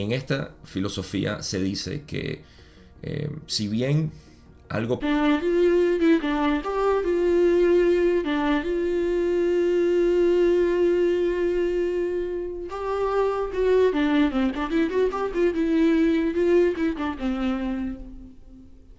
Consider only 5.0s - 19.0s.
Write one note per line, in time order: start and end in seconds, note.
5.01 5.41 D4
5.41 6.00 F4
6.00 6.20 E4
6.21 6.61 D4
6.64 7.04 G4
7.04 8.24 F4
8.24 8.63 D4
8.63 12.69 F4
12.70 13.51 G4
13.53 13.93 F#4
13.93 14.31 D4
14.31 14.51 C4
14.55 14.70 D4
14.70 14.90 E4
14.90 15.10 F#4
15.11 15.31 G4
15.34 15.54 F4
15.54 16.34 E4
16.34 16.75 F4
16.76 16.96 E4
16.96 17.17 D4
17.18 17.99 C4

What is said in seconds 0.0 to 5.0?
en esta filosofía se dice que eh, si bien algo